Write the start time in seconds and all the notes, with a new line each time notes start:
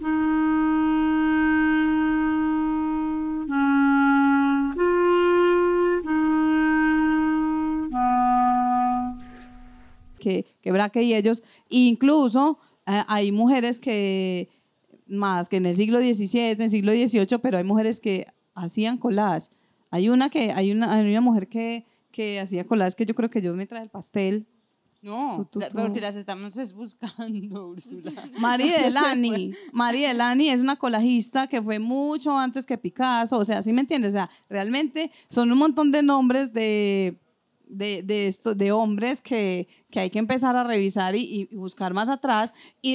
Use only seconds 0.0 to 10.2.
0.00 D#4
3.47 C#4
4.75 F4
6.02 D#4
7.89 B3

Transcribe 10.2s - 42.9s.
que, que Braque y ellos. Incluso eh, hay mujeres que, más que en el siglo XVII, en el siglo XVIII, pero hay mujeres que hacían collage. Hay una que, hay una, hay una mujer que, que hacía collage que yo creo que yo me trae el pastel. no, Tú, tú, tú. porque las estamos es buscando, Úrsula. Mari Delani. Mari Delani es una colajista que fue mucho antes que Picasso. O sea, ¿sí me entiendes? O sea, realmente son un montón de nombres de, de, de, esto- de hombres que, que hay que empezar a revisar y, y buscar más atrás. Y